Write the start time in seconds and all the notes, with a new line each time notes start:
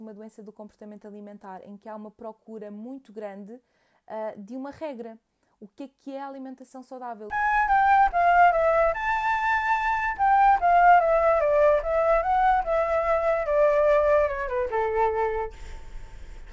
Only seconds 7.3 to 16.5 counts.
7.30 G#5
7.68 G5
8.12 F5
8.52 E5
8.93 A5
10.17 G5
10.60 F5
11.00 E5
11.40 D5
11.83 E5
12.22 F#5
12.64 E5
13.46 D5
14.27 C#5
14.48 B4
14.70 A4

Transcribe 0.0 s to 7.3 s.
uma doença do comportamento alimentar em que há uma procura muito grande uh, de uma regra. O que é que é a alimentação saudável?